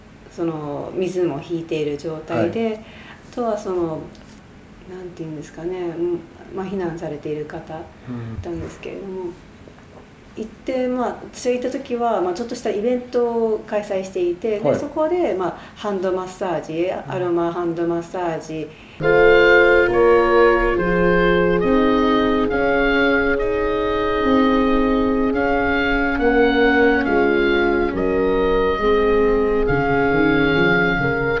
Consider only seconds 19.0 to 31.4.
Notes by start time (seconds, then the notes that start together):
19.00 A3 F4 C5 F5
19.87 A#3 A#4 C#5
20.75 F3 G#4 C5
21.60 C4 D#4 D#5
22.49 C#4 F5
23.39 D#4 D#5
24.24 C4
25.32 C#4 F5
26.18 A#3 A#4 F#5
27.04 G#3 F4 F5
27.93 F#3 A#4 D#5
28.78 G#3 C4 G#4
29.66 C#3 C#4 F5
30.10 D#3
30.56 F3
30.98 C#3 A#4